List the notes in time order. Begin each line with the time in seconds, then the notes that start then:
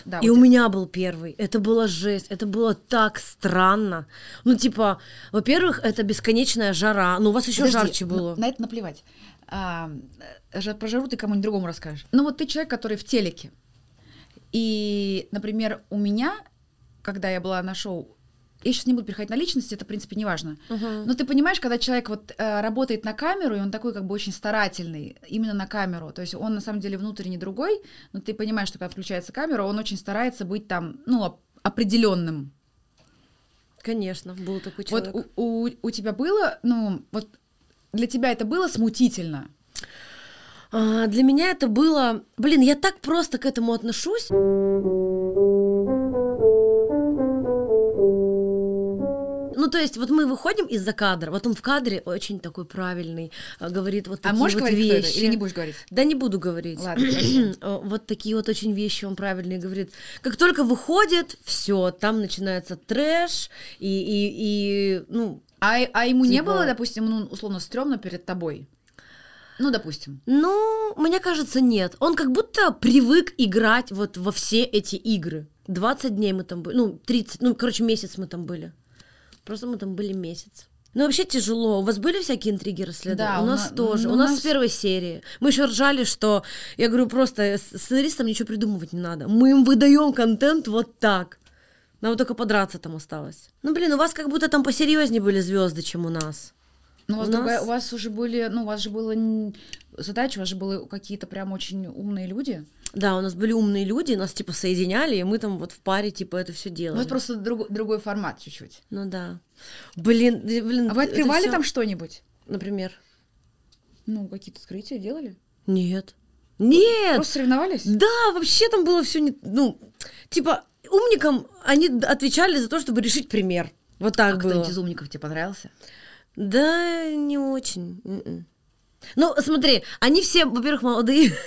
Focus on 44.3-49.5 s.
44.30 G3
44.82 F#3
45.34 G3
45.86 C4
46.12 B3
46.39 A3
46.89 D4
47.17 C4
47.44 B3
47.67 A3
47.96 G3
48.99 C#4